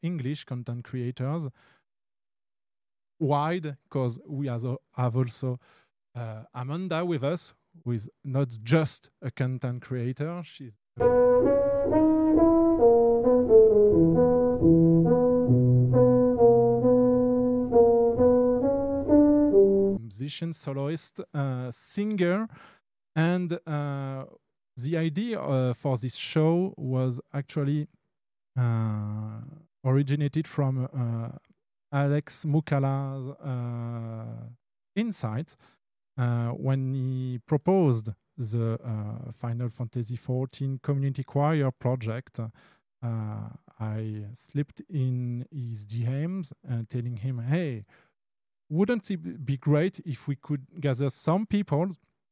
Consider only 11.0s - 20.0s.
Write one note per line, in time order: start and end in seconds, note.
11.00 11.44 B3
11.44 11.88 C#4
11.91 12.36 D#4
12.37 12.78 E4
12.78 13.23 A#3
13.23 13.46 B3
13.48 13.69 A3
13.69 13.91 G#3
13.91 14.14 E3
14.14 14.59 B3
14.61 15.04 E3
15.04 15.47 B3
15.47 15.92 B2
15.93 16.37 B3
16.37 16.81 A#3
16.81 17.71 B3
17.72 18.16 A#3
18.17 18.61 B3
18.61 19.06 C#4
19.08 19.51 D4
19.51 19.96 G3